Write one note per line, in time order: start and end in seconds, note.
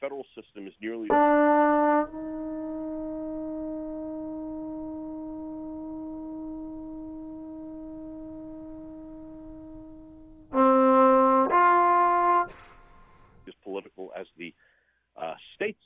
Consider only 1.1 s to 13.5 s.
1.10 2.05 D4
2.05 10.52 D#4
10.53 11.49 C4
11.50 12.47 F4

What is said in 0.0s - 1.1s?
federal system is nearly